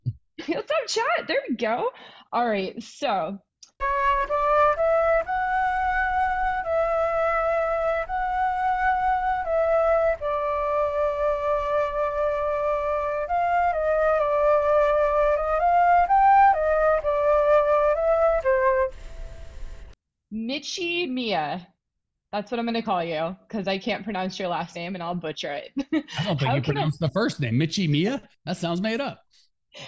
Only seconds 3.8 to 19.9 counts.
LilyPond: \new Staff \with { instrumentName = "flute" } { \time 4/4 \tempo 4 = 127 cis''4 d''4 e''4 fis''4~ | fis''2 e''2~ | e''4 fis''2. | e''4. d''2~ d''8~ |
d''1 | f''4 dis''4 d''2~ | d''8 dis''8 f''4 g''4 dis''4 | d''2 e''4 c''4 | }